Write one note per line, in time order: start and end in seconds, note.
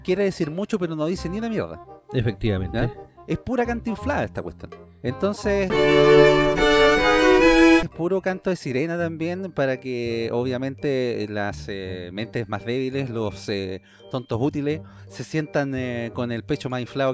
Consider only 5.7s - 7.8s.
5.70 6.57 D3
5.70 6.56 F#4
5.70 6.55 A4
5.70 6.55 D5
6.55 6.80 D4
6.55 6.99 A4
6.55 6.96 D5
6.55 7.40 F#5
6.80 6.87 C#4
6.87 6.97 D4
6.96 7.42 D#4
6.96 7.21 G#4
6.96 7.81 B4
7.21 7.41 F#4
7.40 7.83 E4
7.40 7.82 G#5